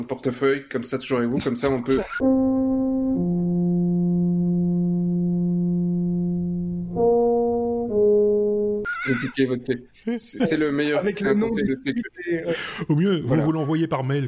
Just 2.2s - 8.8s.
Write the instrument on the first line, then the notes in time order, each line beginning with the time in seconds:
tuba
2.20 C4
3.15 F3
6.95 A#3
7.88 G#3